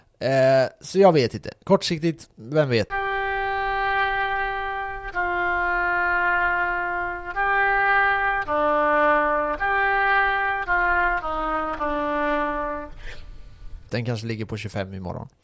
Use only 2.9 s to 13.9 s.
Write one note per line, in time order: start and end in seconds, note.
2.90 5.12 G4
5.13 7.34 F4
7.34 8.45 G4
8.46 9.57 D4
9.59 10.66 G4
10.66 11.21 F4
11.21 11.76 D#4
11.78 12.89 D4